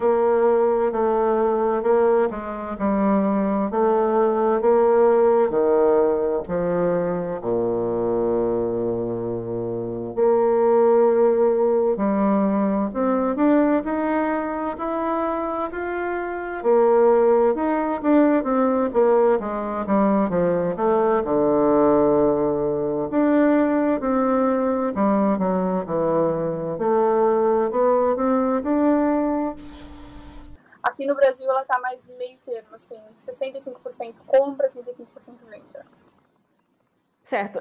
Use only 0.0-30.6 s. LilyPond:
\new Staff \with { instrumentName = "bassoon" } { \time 4/4 \tempo 4 = 65 ais4 a4 ais8 gis8 g4 | a4 ais4 dis4 f4 | ais,2. ais4~ | ais4 g4 c'8 d'8 dis'4 |
e'4 f'4 ais4 dis'8 d'8 | c'8 ais8 gis8 g8 f8 a8 d4~ | d4 d'4 c'4 g8 fis8 | e4 a4 b8 c'8 d'4 | }